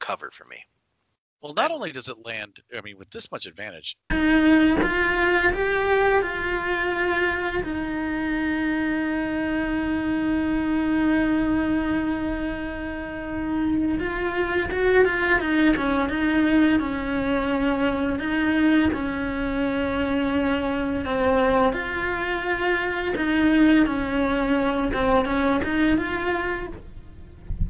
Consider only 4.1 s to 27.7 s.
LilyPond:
\new Staff \with { instrumentName = "cello" } { \time 4/4 \tempo 4 = 85 dis'4 f'4 g'4 f'4~ | f'4 dis'2.~ | dis'1~ | dis'2 f'4 fis'8 f'8 |
dis'8 cis'8 dis'4 cis'2 | dis'4 cis'2. | c'4 f'2 dis'4 | cis'4. c'8 cis'8 dis'8 f'4 | }